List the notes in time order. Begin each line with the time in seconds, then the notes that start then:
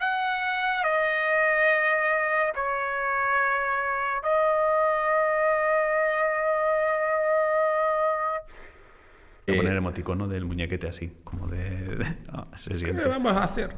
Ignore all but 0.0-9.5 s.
0.00 F#5
0.83 D#5
2.55 C#5
4.22 D#5